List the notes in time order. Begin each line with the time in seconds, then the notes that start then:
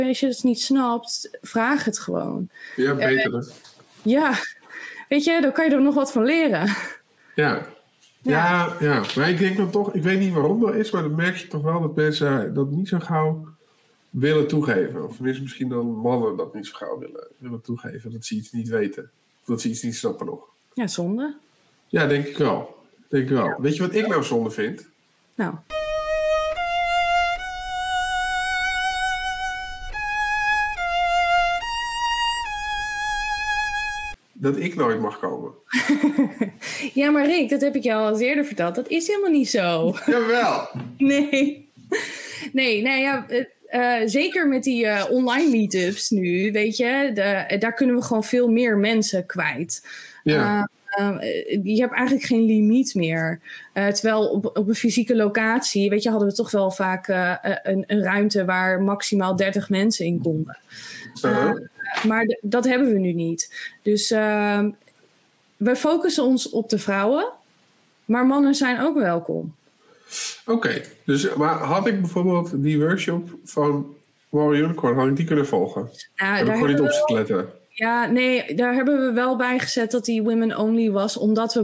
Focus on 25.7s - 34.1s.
25.70 D#5
26.55 F5
27.38 F#5
29.93 G#5
30.77 F5
31.60 A#5
32.45 G#5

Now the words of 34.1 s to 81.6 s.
Dat ik nooit mag komen. ja, maar Rick, dat heb ik jou al eerder verteld. Dat is helemaal niet zo. Jawel. Nee. Nee, nou ja, uh, zeker met die uh, online meetups nu, weet je, de, daar kunnen we gewoon veel meer mensen kwijt. Ja. Uh, je hebt eigenlijk geen limiet meer. terwijl op, op een fysieke locatie, weet je, hadden we toch wel vaak een, een, ruimte waar maximaal 30 mensen in konden. maar dat hebben we nu niet. Dus ehm, we focussen ons op de vrouwen, maar mannen zijn ook welkom. Oké, dus maar had ik bijvoorbeeld die workshop van Warrior Unicorn, had ik die kunnen volgen? Ja, Heb daar ik gewoon niet op zitten letten. Ja, nee, daar hebben we wel bij gezet dat die women only was, omdat we